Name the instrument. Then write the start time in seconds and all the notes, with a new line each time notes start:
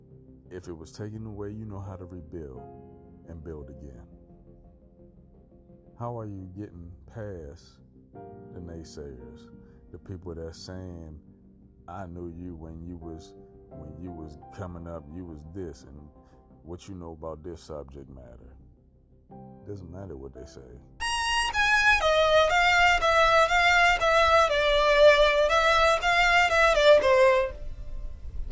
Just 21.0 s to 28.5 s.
violin
21.00 A#5
21.53 G#5
22.00 D#5
22.50 F5
23.01 E5
23.48 F5
24.00 E5
24.49 D5
25.49 E5
26.02 F5
26.50 E5
26.75 D5
27.01 C5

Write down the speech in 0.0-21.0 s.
If it was taken away, you know how to rebuild and build again. How are you getting past the naysayers, the people that saying, "I knew you when you was when you was coming up, you was this, and what you know about this subject matter." Doesn't matter what they say.